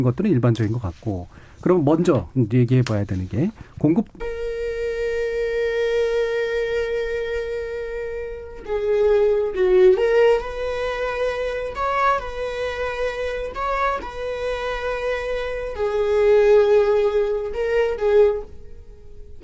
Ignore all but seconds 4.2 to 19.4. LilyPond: \new Staff \with { instrumentName = "viola" } { \time 4/4 \tempo 4 = 135 ais'1~ | ais'1~ | ais'2 gis'2 | fis'4 ais'4 b'2~ |
b'4 cis''4 b'2~ | b'4 cis''4 b'2~ | b'2 gis'2~ | gis'2 ais'4 gis'4 | }